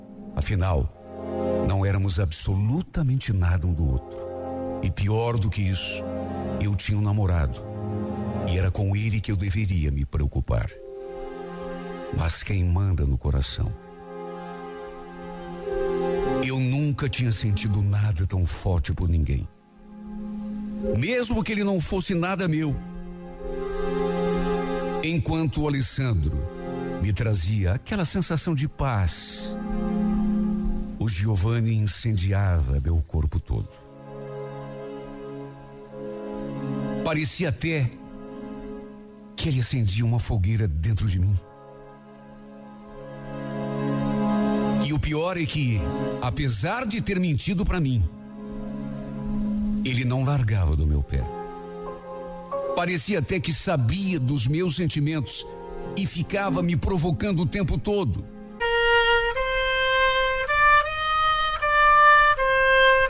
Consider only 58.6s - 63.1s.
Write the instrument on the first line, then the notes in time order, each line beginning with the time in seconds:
oboe
58.60 A#4
59.35 C5
60.48 D5
60.83 D#5
61.61 D5
62.37 C5